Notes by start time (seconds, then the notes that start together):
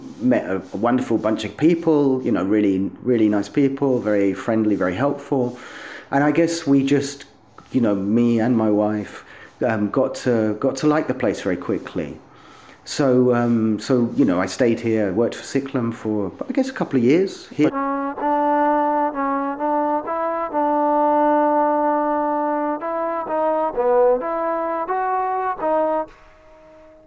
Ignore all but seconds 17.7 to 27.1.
17.70 C#4
18.20 D4
19.12 C#4
19.57 D4
20.06 E4
20.51 D4
22.80 E4
23.27 D#4
23.75 B3
24.20 E4
24.87 F#4
25.61 D#4